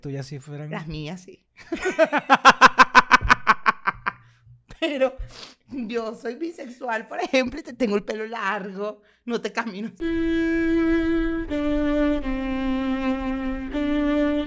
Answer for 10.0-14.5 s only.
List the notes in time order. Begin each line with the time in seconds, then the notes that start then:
10.00 E4
11.48 D4
12.22 C4
13.73 D4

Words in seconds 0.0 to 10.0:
tuyas sí fueran. Las mías sí. Pero yo soy bisexual, por ejemplo, y te tengo el pelo largo, no te camino.